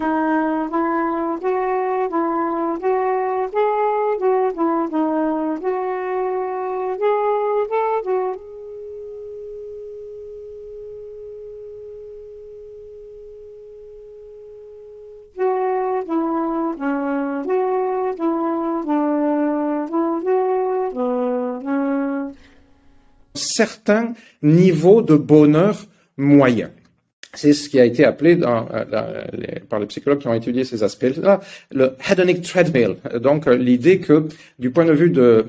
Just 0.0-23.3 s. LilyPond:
\new Staff \with { instrumentName = "saxophone" } { \time 4/4 \tempo 4 = 86 dis'4 e'4 fis'4 e'4 | fis'4 gis'4 fis'8 e'8 dis'4 | fis'2 gis'4 a'8 fis'8 | gis'1~ |
gis'1~ | gis'2 fis'4 e'4 | cis'4 fis'4 e'4 d'4~ | d'8 e'8 fis'4 b4 cis'4 | }